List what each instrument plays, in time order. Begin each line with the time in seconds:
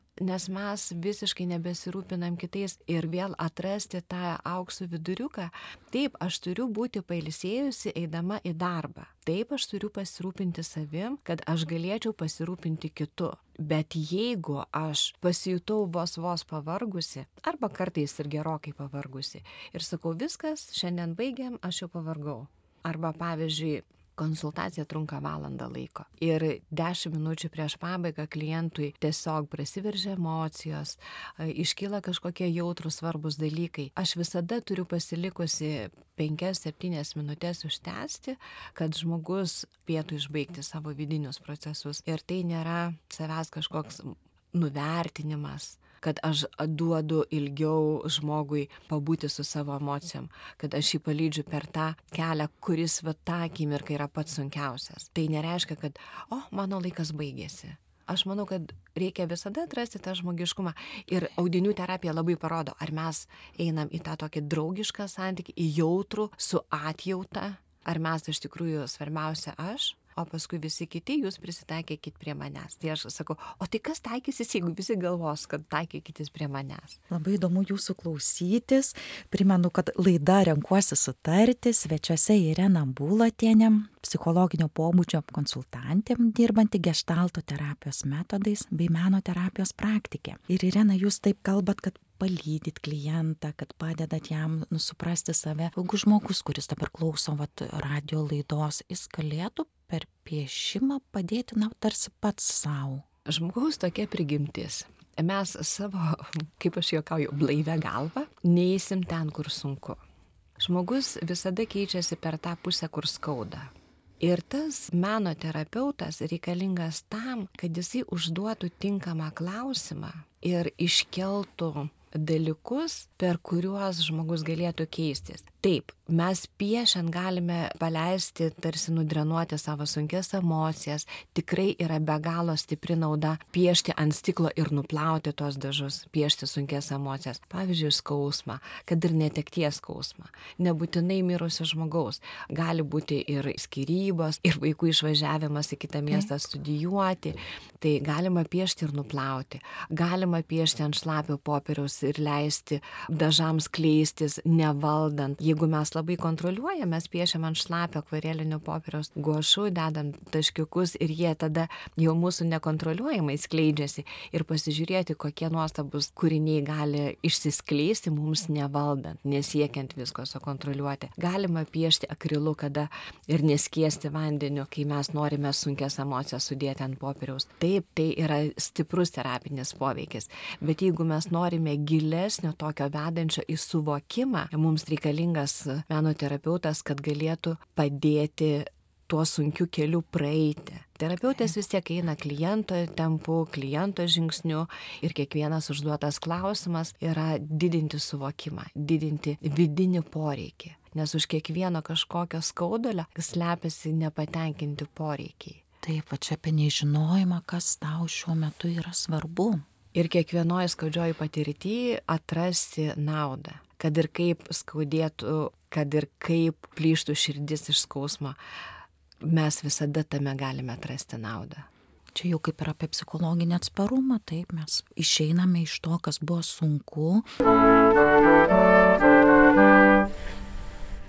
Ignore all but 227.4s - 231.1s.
227.40 bassoon A2, clarinet C#4, oboe E4, flute A4
227.92 bassoon D3, clarinet D4, oboe F#4
228.21 bassoon E3, oboe G4
228.45 bassoon F#3, clarinet A3, oboe A4, flute D5
228.98 bassoon D3, clarinet D4, oboe G4, flute C5
229.26 oboe F#4
229.51 bassoon G3, oboe G4, flute B4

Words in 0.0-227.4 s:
nes mes visiškai nebesirūpinam kitais ir vėl atrasti tą aukso viduriuką. Taip, aš turiu būti pailsėjusi eidama į darbą. Taip, aš turiu pasirūpinti savim, kad aš galėčiau pasirūpinti kitu. Bet jeigu aš pasijutau vos vos pavargusi, arba kartais ir gerokai pavargusi, ir sakau, viskas, šiandien baigiam, aš jau pavargau. Arba pavyzdžiui, konsultacija trunka valandą laiko. Ir dešimt minučių prieš pabaigą klientui tiesiog prasiveržia emocijos, iškyla kažkokie jautrus svarbus dalykai. Aš visada turiu pasilikusi 5-7 minutės užtęsti, kad žmogus pietų išbaigti savo vidinius procesus. Ir tai nėra savęs kažkoks nuvertinimas, kad aš duodu ilgiau žmogui pabūti su savo emocijom, kad aš jį palydžiu per tą kelią, kuris va tą akimirką yra pats sunkiausias. Tai nereiškia, kad, o, mano laikas baigėsi. Aš manau, kad reikia visada atrasti tą žmogiškumą. Ir audinių terapija labai parodo, ar mes einam į tą tokį draugišką santykį, į jautrų, su atjauta, ar mes iš tikrųjų svarbiausia aš, o paskui visi kiti jūs prisitaikykit prie manęs. Tai aš sakau, o tai kas taikysis, jeigu visi galvos, kad taikykitės prie manęs? Labai įdomu jūsų klausytis. Primenu, kad laida Renkuosi sutarti svečiuose Irena Bulatienė, psichologinio pobūdžio konsultantė, dirbanti gestalto terapijos metodais bei meno terapijos praktikė. Ir Irena, jūs taip kalbat, kad palydyt klientą, kad padedat jam nusuprasti save. Jeigu žmogus, kuris dabar klauso vat, radio laidos, jis galėtų per piešimą padėti, na, tarsi pats savo. Žmogaus tokia prigimtis. Mes savo, kaip aš juokauju, blaivę galvą, neįsim ten, kur sunku. Žmogus visada keičiasi per tą pusę, kur skauda. Ir tas meno terapeutas reikalingas tam, kad jisai užduotų tinkamą klausimą ir iškeltų dalykus, per kuriuos žmogus galėtų keistis. Taip, mes piešiant galime paleisti, tarsi nudrenuoti savo sunkes emocijas. Tikrai yra be galo stipri nauda piešti ant stiklo ir nuplauti tos dažus, piešti sunkes emocijas. Pavyzdžiui, skausmą, kad ir netekties skausmą. Nebūtinai mirusio žmogaus. Gali būti ir skirybos, ir vaikų išvažiavimas į kitą miestą studijuoti. Tai galima piešti ir nuplauti. Galima piešti ant šlapio popieriaus ir leisti dažams kleistis, nevaldant. Jeigu mes labai kontroliuojam, mes piešiam ant šlapio akvarelinio popieriaus guošų, dedam taškiukus ir jie tada jau mūsų nekontroliuojamai skleidžiasi ir pasižiūrėti, kokie nuostabus kūriniai gali išsiskleisti mums nevaldant, nesiekiant visko sukontroliuoti. Galima piešti akrilu, kada ir neskiesti vandeniu, kai mes norime sunkės emocijas sudėti ant popieriaus. Taip, tai yra stiprus terapinis poveikis. Bet jeigu mes norime gilesnio tokio vedančio į suvokimą, mums reikalingas meno terapeutas, kad galėtų padėti tuo sunkiu keliu praeiti. Terapeutas vis tiek eina kliento tempu, kliento žingsniu ir kiekvienas užduotas klausimas yra didinti suvokimą, didinti vidinį poreikį. Nes už kiekvieno kažkokio skaudulio slepiasi nepatenkinti poreikiai. Taip, va čia apie nežinojimą, kas tau šiuo metu yra svarbu. Ir kiekvienoje skaudžioji patirtį atrasti naudą kad ir kaip skaudėtų, kad ir kaip plyštų širdis iš skausmo, mes visada tame galime atrasti naudą. Čia jau kaip ir apie psichologinį atsparumą, taip mes išeiname iš to, kas buvo sunku,